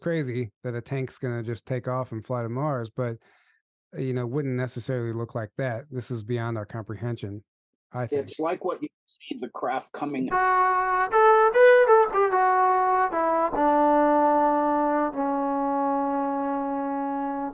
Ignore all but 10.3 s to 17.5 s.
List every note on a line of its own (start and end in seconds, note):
10.30 11.11 F#4
11.11 11.52 A4
11.54 11.87 B4
11.87 12.07 A4
12.13 12.31 G4
12.31 13.11 F#4
13.11 13.52 E4
13.55 15.12 D4
15.12 17.53 C#4